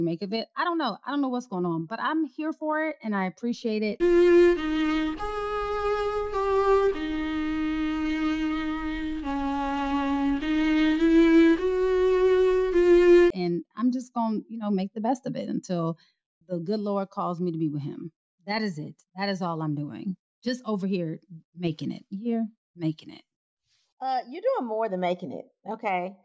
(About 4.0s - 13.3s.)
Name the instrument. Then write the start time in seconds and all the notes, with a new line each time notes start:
viola
4.00 F4
4.56 D#4
5.18 G#4
6.33 G4
6.94 D#4
9.23 C#4
10.41 D#4
10.98 E4
11.58 F#4
12.72 F4